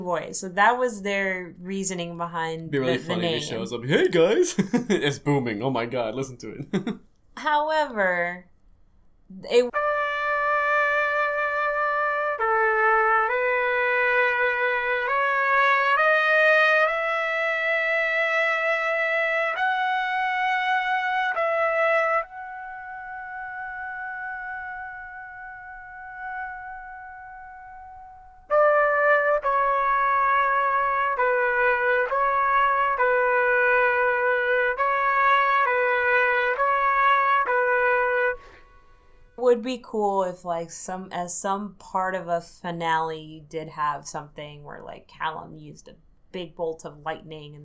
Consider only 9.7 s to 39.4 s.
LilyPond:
\new Staff \with { instrumentName = "trumpet" } { \time 4/4 \tempo 4 = 67 d''2. a'4 | b'2 cis''4 dis''4 | e''2. fis''4~ | fis''4 e''4 fis''2~ |
fis''1~ | fis''4 d''4 cis''2 | b'4 cis''4 b'2 | cis''4 b'4 cis''4 b'4 | }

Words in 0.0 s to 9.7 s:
voice. So that was their reasoning behind the name. Be really the, the funny. name. He shows up. Hey guys, it's booming. Oh my god, listen to it. However, it